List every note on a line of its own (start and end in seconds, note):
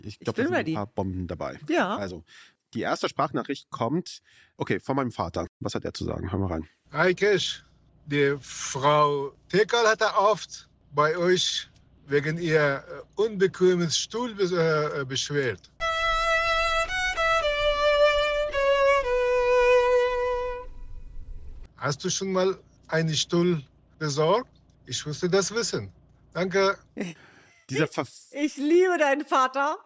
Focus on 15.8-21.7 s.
15.80 16.87 E5
16.88 17.15 F#5
17.16 17.42 E5
17.42 18.49 D5
18.52 19.03 C#5
19.03 20.64 B4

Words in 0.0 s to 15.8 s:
Ich glaube, da sind ready. ein paar Bomben dabei. Ja. Also, die erste Sprachnachricht kommt, okay, von meinem Vater. Was hat er zu sagen? Hören wir rein. Hi Kesh, die Frau Tekal hatte oft bei euch wegen ihr äh, unbequemes Stuhl äh, äh, beschwert.